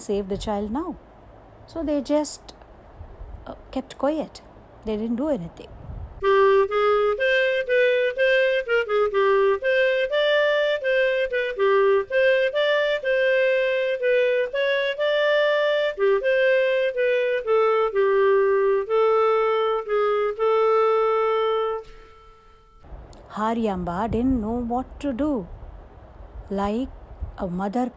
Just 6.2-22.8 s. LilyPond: \new Staff \with { instrumentName = "clarinet" } { \time 4/4 \tempo 4 = 123 g'4 gis'4 c''4 b'4 | c''4 ais'8 gis'8 g'4 c''4 | d''4. c''4 b'8 g'4 | c''4 d''4 c''2 |
b'4 cis''4 d''2 | g'8 c''4. b'4 a'4 | g'2 a'2 | gis'4 a'2. | }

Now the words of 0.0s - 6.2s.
save the child now? So they just uh, kept quiet. They didn't do anything.